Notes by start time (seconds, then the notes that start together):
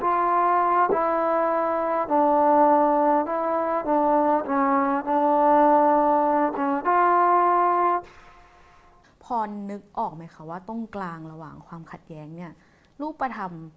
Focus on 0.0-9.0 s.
0.00 F4
0.91 E4
2.07 D4
3.25 E4
3.85 D4
4.45 C#4
5.04 D4
6.56 C#4
6.84 F4